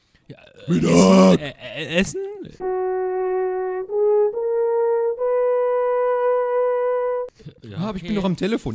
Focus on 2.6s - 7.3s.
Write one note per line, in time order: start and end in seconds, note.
2.60 3.87 F#4
3.89 4.31 G#4
4.33 5.17 A#4
5.17 7.29 B4